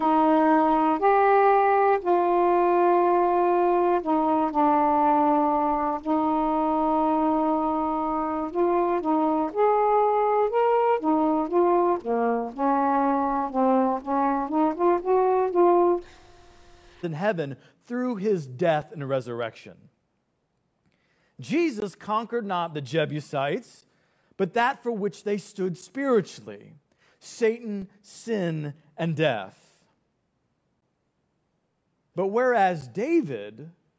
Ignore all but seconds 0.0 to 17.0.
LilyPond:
\new Staff \with { instrumentName = "saxophone" } { \time 4/4 \tempo 4 = 120 dis'2 g'2 | f'1 | dis'4 d'2. | dis'1~ |
dis'4 f'4 dis'4 gis'4~ | gis'4 ais'4 dis'4 f'4 | ais4 cis'2 c'4 | cis'4 dis'8 f'8 fis'4 f'4 | }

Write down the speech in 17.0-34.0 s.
in heaven through his death and resurrection. Jesus conquered not the Jebusites, but that for which they stood spiritually Satan, sin, and death. But whereas David